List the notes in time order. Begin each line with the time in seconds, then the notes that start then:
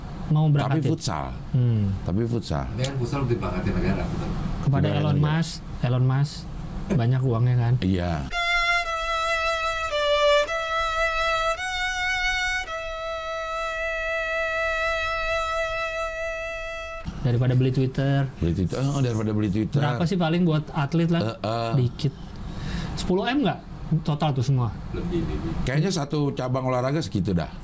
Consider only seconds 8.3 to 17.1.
8.31 F5
8.85 E5
9.90 D5
10.47 E5
11.56 F#5
12.66 E5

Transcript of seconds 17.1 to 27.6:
Daripada beli Twitter. Beli Twitter. Oh, daripada beli Twitter. Berapa sih paling buat atlet lah? Eh, eh. Dikit. 10 M nggak? Total tuh semua. Lebih, lebih. Kayaknya satu cabang olahraga segitu dah.